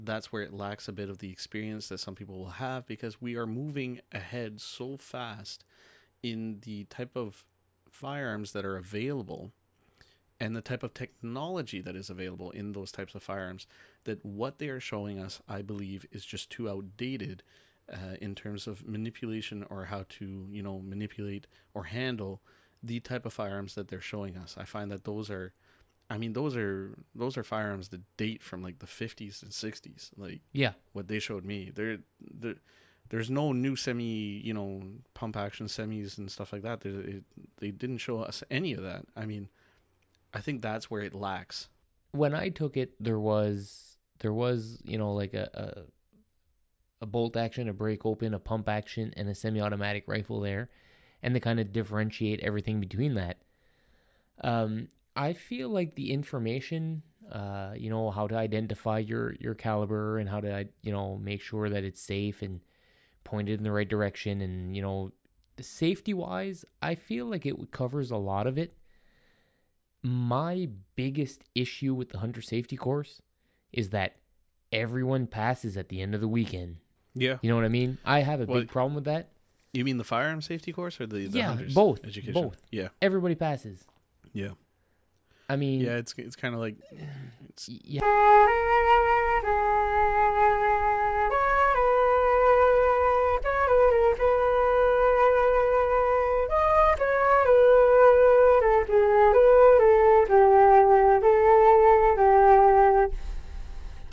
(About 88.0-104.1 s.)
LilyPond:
\new Staff \with { instrumentName = "flute" } { \time 4/4 \tempo 4 = 127 gis'4 ais'2 gis'4~ | gis'2. cis''4 | b'2.~ b'8 cis''8 | b'8 ais'8 b'2.~ |
b'2 dis''4 cis''4 | b'2~ b'8 a'8 gis'4 | b'4 a'4 g'2 | a'2 g'2 | }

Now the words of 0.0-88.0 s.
that's where it lacks a bit of the experience that some people will have because we are moving ahead so fast in the type of firearms that are available and the type of technology that is available in those types of firearms that what they are showing us, I believe, is just too outdated uh, in terms of manipulation or how to, you know, manipulate or handle the type of firearms that they're showing us. I find that those are I mean, those are those are firearms that date from like the 50s and 60s. Like Yeah. what they showed me, there, there, there's no new semi, you know, pump action semis and stuff like that. It, they didn't show us any of that. I mean, I think that's where it lacks. when I took it, there was there was you know like a a, a bolt action, a break open, a pump action, and a semi-automatic rifle there, and they kind of differentiate everything between that. Um, I feel like the information, uh, you know, how to identify your your caliber and how to you know make sure that it's safe and pointed in the right direction, and you know, safety wise, I feel like it covers a lot of it my biggest issue with the hunter safety course is that everyone passes at the end of the weekend. Yeah. You know what I mean? I have a Well, big problem with that. You mean the firearm safety course or the, the Yeah, hunter's both, education? both. Yeah. Everybody passes. Yeah. I mean, Yeah, it's it's kind of like it's you